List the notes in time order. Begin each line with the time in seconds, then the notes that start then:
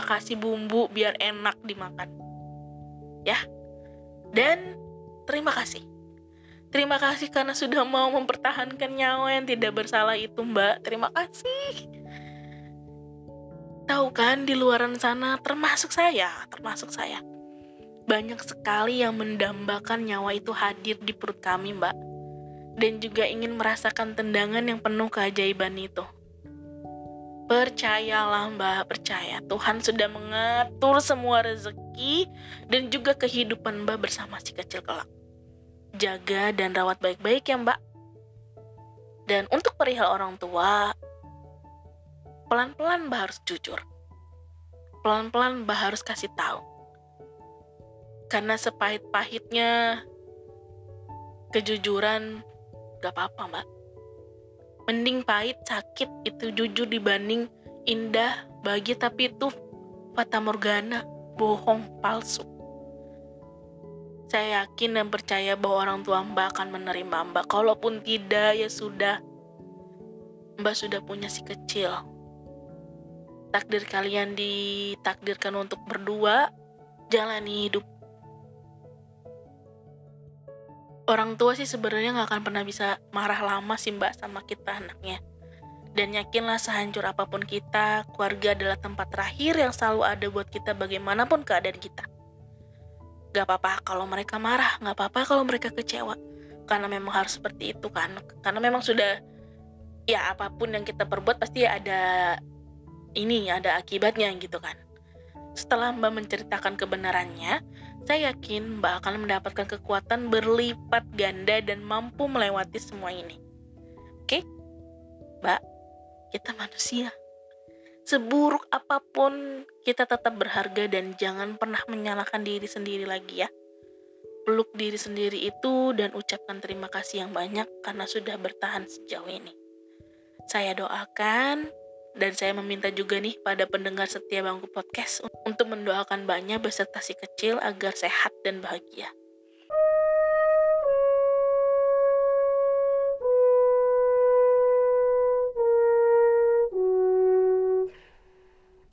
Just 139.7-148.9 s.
139.70 D#5
140.83 C#5
143.20 B4
145.55 A#4
146.72 F#4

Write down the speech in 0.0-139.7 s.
kasih bumbu biar enak dimakan ya dan terima kasih Terima kasih karena sudah mau mempertahankan nyawa yang tidak bersalah itu, Mbak. Terima kasih. Tahu kan di luaran sana termasuk saya, termasuk saya. Banyak sekali yang mendambakan nyawa itu hadir di perut kami, Mbak. Dan juga ingin merasakan tendangan yang penuh keajaiban itu. Percayalah Mbak, percaya Tuhan sudah mengatur semua rezeki dan juga kehidupan Mbak bersama si kecil kelak. Jaga dan rawat baik-baik ya Mbak. Dan untuk perihal orang tua, pelan-pelan Mbak harus jujur. Pelan-pelan Mbak harus kasih tahu. Karena sepahit-pahitnya kejujuran gak apa-apa Mbak. Mending pahit, sakit itu jujur dibanding indah, bahagia tapi itu fata morgana, bohong, palsu. Saya yakin dan percaya bahwa orang tua Mbak akan menerima Mbak. Kalaupun tidak, ya sudah. Mbak sudah punya si kecil takdir kalian ditakdirkan untuk berdua, jalani hidup. Orang tua sih sebenarnya nggak akan pernah bisa marah lama sih mbak sama kita anaknya. Dan yakinlah sehancur apa pun kita, keluarga adalah tempat terakhir yang selalu ada buat kita bagaimanapun keadaan kita. Gak apa-apa kalau mereka marah, gak apa-apa kalau mereka kecewa. Karena memang harus seperti itu kan. Karena memang sudah, ya apa pun yang kita perbuat pasti ada ini ada akibatnya gitu kan. Setelah Mbak menceritakan kebenarannya, saya yakin Mbak akan mendapatkan kekuatan berlipat ganda dan mampu melewati semua ini. Oke? Mbak, kita manusia. Seburuk apa pun, kita tetap berharga dan jangan pernah menyalahkan diri sendiri lagi ya. Peluk diri sendiri itu dan ucapkan terima kasih yang banyak karena sudah bertahan sejauh ini. Saya doakan dan saya meminta juga nih pada pendengar setia Bangku Podcast untuk mendoakan banyak beserta si kecil agar sehat dan bahagia.